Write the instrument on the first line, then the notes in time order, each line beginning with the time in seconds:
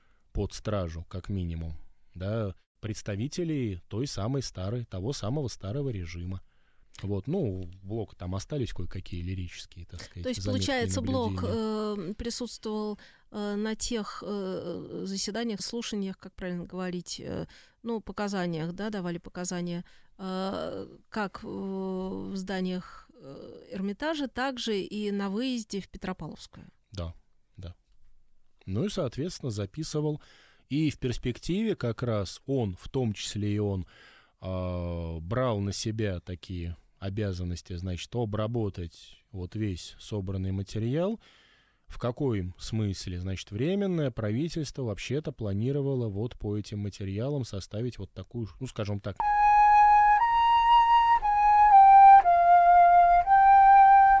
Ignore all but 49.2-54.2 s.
flute
49.20 G#5
50.18 A#5
51.21 G#5
51.71 G5
52.23 F5
53.24 G5